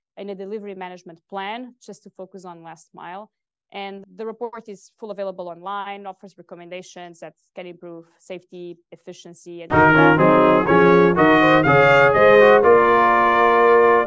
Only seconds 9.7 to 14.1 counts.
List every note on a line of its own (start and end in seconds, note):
9.70 10.18 D#3
9.70 9.93 D#4
9.70 9.94 F#4
9.70 10.18 A#4
9.94 10.16 C#4
9.94 10.17 F4
10.16 10.66 F#3
10.16 10.65 C4
10.16 10.66 D#4
10.16 10.66 G#4
10.66 11.17 F3
10.66 11.15 C#4
10.66 11.15 G#4
10.66 11.15 C#5
11.15 11.65 D#3
11.15 11.64 F#4
11.15 11.40 A#4
11.15 11.63 D#5
11.41 11.65 C5
11.63 12.13 C#3
11.63 12.39 G#4
11.63 12.14 C#5
11.63 12.12 F5
12.13 12.63 G#3
12.13 12.62 C5
12.13 12.62 D#5
12.40 12.63 F#4
12.62 14.07 A#3
12.62 14.07 F4
12.62 14.07 A#4
12.62 14.07 D5